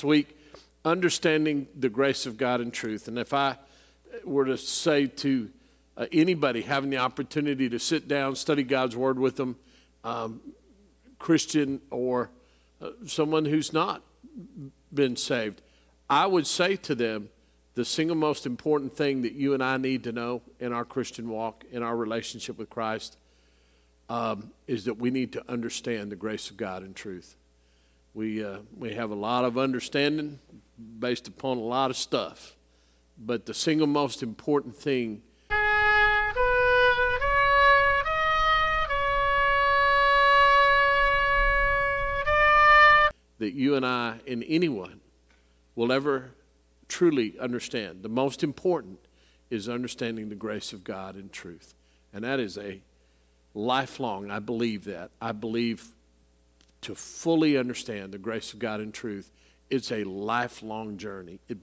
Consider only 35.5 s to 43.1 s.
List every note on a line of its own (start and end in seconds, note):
35.50 36.33 G#4
36.35 37.20 B4
37.20 38.04 C#5
38.04 38.88 D#5
38.88 42.25 C#5
42.25 43.10 D5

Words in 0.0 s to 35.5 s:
week understanding the grace of god in truth. And if i were to say to uh, anybody having the opportunity to sit down study god's word with them um, Christian or uh, someone who's not been saved, I would say to them, the single most important thing that you and I need to know in our Christian walk, in our relationship with Christ, um, is that we need to understand the grace of God in truth. We, uh, we have a lot of understanding based upon a lot of stuff, but the single most important thing